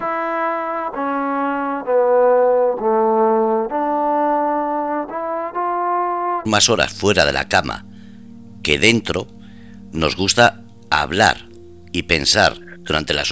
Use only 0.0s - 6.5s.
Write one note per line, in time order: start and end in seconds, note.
0.00 0.92 E4
0.94 1.85 C#4
1.85 2.77 B3
2.79 3.69 A3
3.69 5.08 D4
5.09 5.54 E4
5.54 6.45 F4